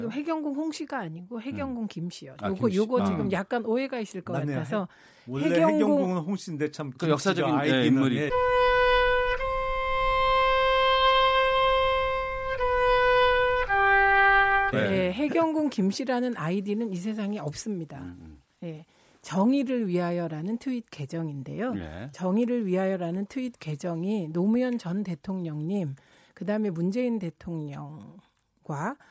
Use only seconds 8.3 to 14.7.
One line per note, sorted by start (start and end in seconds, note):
8.30 9.37 B4
9.38 12.58 C5
12.58 13.65 B4
13.68 14.72 G4